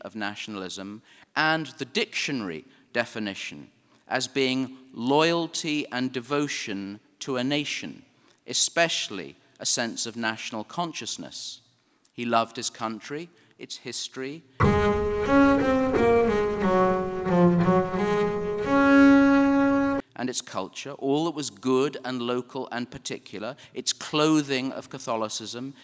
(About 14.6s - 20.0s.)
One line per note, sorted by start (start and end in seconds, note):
14.62 15.26 G#3
15.26 15.59 C#4
15.60 15.94 C4
15.97 16.28 A#3
16.28 16.61 G#3
16.61 17.29 F#3
17.29 17.62 F3
17.64 17.97 F#3
17.97 18.64 G#3
18.64 19.99 C#4